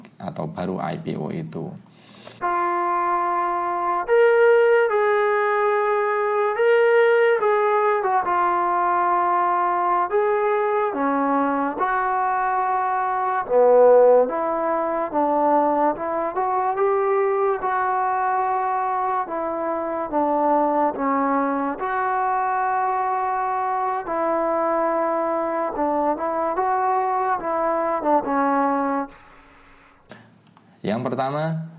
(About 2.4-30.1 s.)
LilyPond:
\new Staff \with { instrumentName = "trombone" } { \time 4/4 \tempo 4 = 72 f'2 ais'4 gis'4~ | gis'4 ais'4 gis'8. fis'16 f'4~ | f'4~ f'16 gis'4 cis'4 fis'8.~ | fis'4~ fis'16 b4 e'4 d'8.~ |
d'16 e'8 fis'8 g'4 fis'4.~ fis'16~ | fis'16 e'4 d'4 cis'4 fis'8.~ | fis'2 e'2 | d'8 e'8 fis'4 e'8. d'16 cis'4 | }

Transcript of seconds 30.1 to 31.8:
Yang pertama,